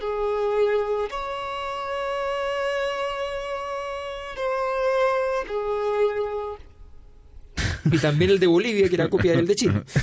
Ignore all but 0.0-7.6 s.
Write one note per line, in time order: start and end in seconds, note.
0.00 1.09 G#4
1.10 4.35 C#5
4.35 5.44 C5
5.47 6.57 G#4